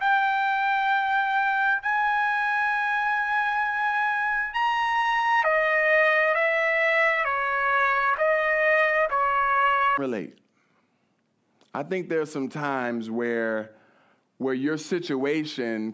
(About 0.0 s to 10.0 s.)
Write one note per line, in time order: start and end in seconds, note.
0.00 1.82 G5
1.82 4.53 G#5
4.53 5.43 A#5
5.43 6.34 D#5
6.34 7.24 E5
7.24 8.15 C#5
8.17 9.08 D#5
9.10 9.98 C#5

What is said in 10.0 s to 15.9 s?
relate. I think there's some times where, where your situation